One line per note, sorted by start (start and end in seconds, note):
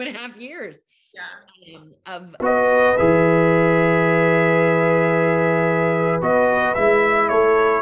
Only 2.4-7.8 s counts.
2.40 2.94 B3
2.40 2.95 F#4
2.40 7.30 B4
2.40 2.97 D#5
2.97 6.21 E3
2.97 6.21 G#4
2.97 6.21 E5
6.21 6.75 B3
6.21 6.75 F#4
6.21 6.74 D#5
6.74 7.30 G#3
6.74 7.81 E4
6.74 7.28 E5
7.28 7.81 A3
7.28 7.81 A4
7.28 7.81 C#5